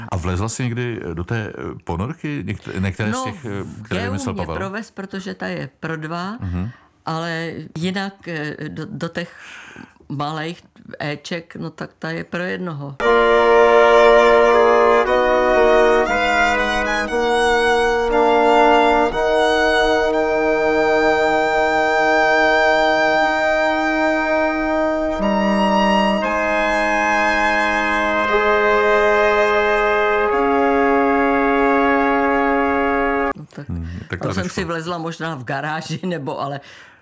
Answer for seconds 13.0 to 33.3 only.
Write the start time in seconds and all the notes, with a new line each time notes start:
13.00 A#3 F4 A#4 D5
14.53 G#4
15.04 B3 D#4 F#4 D#5
15.54 A#3
16.06 G#3 B4 F5
16.58 F#5
16.86 G#5
17.07 A#3 A#4 F#5
18.08 D4 F5
19.11 D#3 D#4 F#5
20.12 G5
23.21 D#4
25.19 G3 A#5
26.21 G#3 C5 G#5
28.28 G#4 D#5
30.29 C#4 C#5 F5